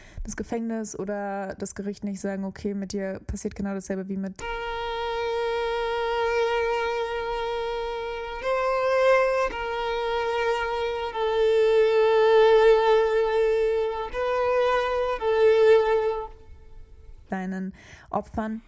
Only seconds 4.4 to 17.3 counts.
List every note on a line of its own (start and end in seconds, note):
4.40 8.42 A#4
8.42 9.50 C5
9.51 11.12 A#4
11.12 14.09 A4
14.12 15.19 B4
15.19 16.27 A4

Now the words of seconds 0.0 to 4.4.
das Gefängnis oder das Gericht nicht sagen, okay, mit dir passiert genau dasselbe wie mit